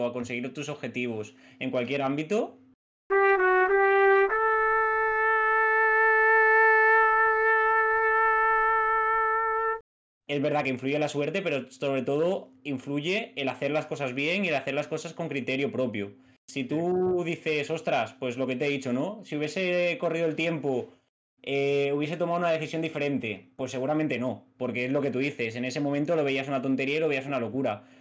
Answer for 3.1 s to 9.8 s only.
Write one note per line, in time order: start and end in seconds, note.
3.10 3.37 G4
3.37 3.68 F#4
3.69 4.30 G4
4.30 9.81 A4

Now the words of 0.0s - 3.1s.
a conseguir tus objetivos en cualquier ámbito,